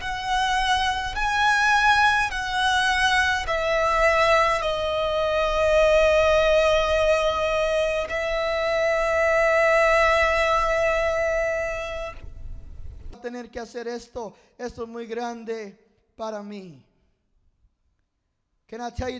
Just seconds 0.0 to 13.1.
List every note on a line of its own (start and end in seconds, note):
0.00 1.15 F#5
1.15 2.30 G#5
2.30 3.46 F#5
3.47 4.61 E5
4.61 8.07 D#5
8.09 12.13 E5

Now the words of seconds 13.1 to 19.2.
a tener que hacer esto. Esto es muy grande para mí. Can I tell you